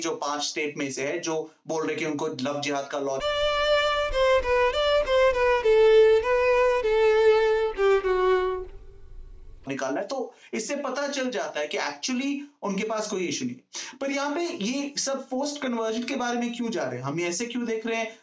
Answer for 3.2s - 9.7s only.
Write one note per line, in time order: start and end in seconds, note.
3.20 4.11 D5
4.11 4.42 C5
4.43 4.72 B4
4.72 5.03 D5
5.06 5.33 C5
5.33 5.63 B4
5.63 6.22 A4
6.22 6.82 B4
6.82 7.73 A4
7.76 8.03 G4
8.03 8.64 F#4